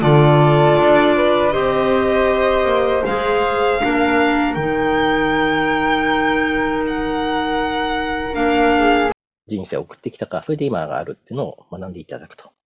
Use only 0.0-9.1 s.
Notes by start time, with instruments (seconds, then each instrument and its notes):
0.00 double bass D3, clarinet F4, flute A4, violin D5
0.78 double bass D4
1.15 flute B4
1.50 double bass C4, clarinet G4, flute C5, violin D#5
2.64 double bass A#3
3.05 double bass G#3, clarinet G#4, violin F5
3.80 double bass A#3, clarinet D4, flute A#4
4.53 double bass D#3, clarinet D#4, violin G5
6.87 violin F#5
8.33 double bass A#3, clarinet D4, violin F5
8.78 flute G#4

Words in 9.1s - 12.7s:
人生を送ってきたか、それで今があるっていうのを学んでいただくと